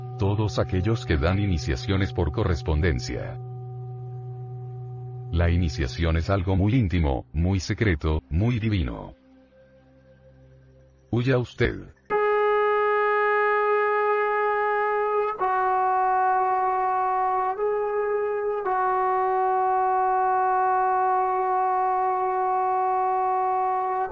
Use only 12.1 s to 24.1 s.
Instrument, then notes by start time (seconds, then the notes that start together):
trombone
12.10 G#4
15.39 F#4
17.56 G#4
18.65 F#4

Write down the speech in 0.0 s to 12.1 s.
todos aquellos que dan iniciaciones por correspondencia. La iniciación es algo muy íntimo, muy secreto, muy divino. Huya usted